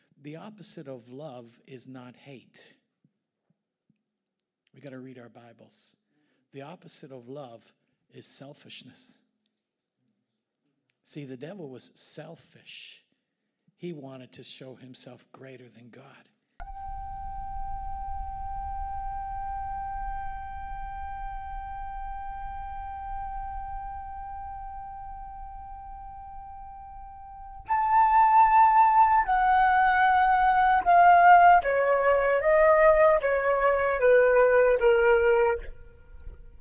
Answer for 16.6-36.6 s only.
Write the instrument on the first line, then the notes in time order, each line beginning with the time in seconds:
flute
16.60 G5
27.68 A5
29.24 F#5
30.83 F5
31.63 C#5
32.41 D#5
33.21 C#5
33.99 B4
34.79 A#4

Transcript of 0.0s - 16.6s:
the opposite of love is not hate. We got to read our Bibles. The opposite of love is selfishness. See, the devil was selfish. He wanted to show himself greater than God.